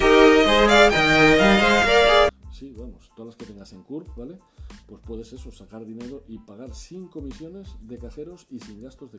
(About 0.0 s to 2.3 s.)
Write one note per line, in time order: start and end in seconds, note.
0.00 0.45 D#4
0.00 0.43 G4
0.00 0.45 A#4
0.00 0.69 D#5
0.45 0.91 G#3
0.45 0.93 G#4
0.45 0.67 C5
0.67 0.90 D5
0.67 0.89 F5
0.89 1.61 A#4
0.89 1.84 D#5
0.89 1.35 G5
0.95 1.40 D#3
1.38 1.59 G3
1.38 2.29 F5
1.59 1.82 G#3
1.59 1.84 C5
1.83 2.29 A#3
1.83 2.07 A#4
1.83 2.29 D5
2.07 2.29 G#4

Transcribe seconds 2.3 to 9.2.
sí, vamos, todas las que tengas en Curve, ¿vale? Pues puedes eso, sacar dinero y pagar sin comisiones de cajeros y sin gastos de